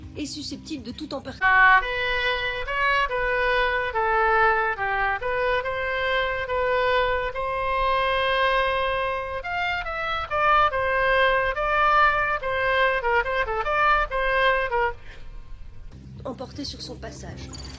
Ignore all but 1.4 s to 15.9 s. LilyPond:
\new Staff \with { instrumentName = "oboe" } { \time 4/4 \tempo 4 = 142 fis'4 b'2 cis''4 | b'2 a'2 | g'4 b'4 c''2 | b'2 c''2~ |
c''2. f''4 | e''4 d''4 c''2 | d''2 c''4. ais'8 | c''8 a'8 d''4 c''4. ais'8 | }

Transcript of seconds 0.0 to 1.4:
est susceptible de tout